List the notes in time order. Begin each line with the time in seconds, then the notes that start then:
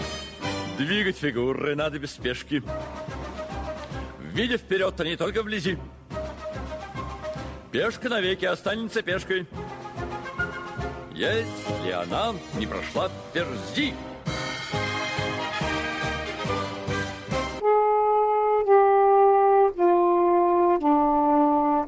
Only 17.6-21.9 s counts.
17.60 G#4
18.63 G4
19.73 F4
20.78 D4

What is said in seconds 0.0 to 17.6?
Двигать фигуры надо без спешки. Видя вперед, а не только вблизи. Пешка навеки останется пешкой, если она не прошла перзи.